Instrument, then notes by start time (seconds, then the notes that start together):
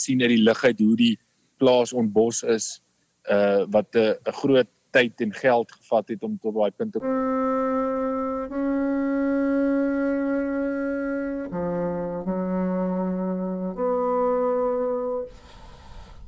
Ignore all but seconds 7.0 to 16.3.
bassoon
7.00 C4
8.49 C#4
11.51 F3
12.25 F#3
13.75 B3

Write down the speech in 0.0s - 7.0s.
sien uit die lug uit hoe die plaas ontbos is uh wat 'n uh, groot tyd en geld gevat het om tot daai punt te